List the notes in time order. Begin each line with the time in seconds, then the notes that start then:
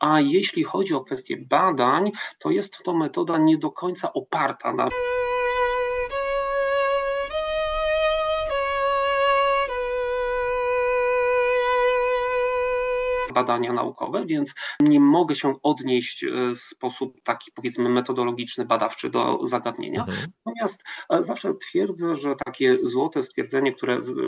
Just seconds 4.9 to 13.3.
4.90 B4
6.09 C#5
7.29 D#5
8.49 C#5
9.68 B4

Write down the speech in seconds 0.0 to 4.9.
A jeśli chodzi o kwestie badań, to jest to metoda nie do końca oparta na